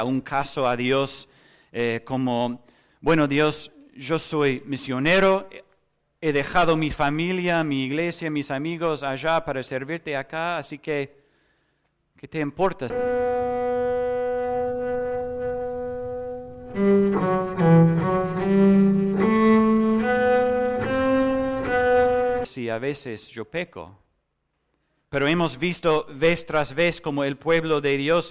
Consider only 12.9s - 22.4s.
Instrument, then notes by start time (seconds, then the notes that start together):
double bass
12.90 B3
16.74 G3
17.20 F#3
17.60 E3
18.01 F#3
18.40 G3
19.22 A3
20.02 B3
20.84 C4
21.66 B3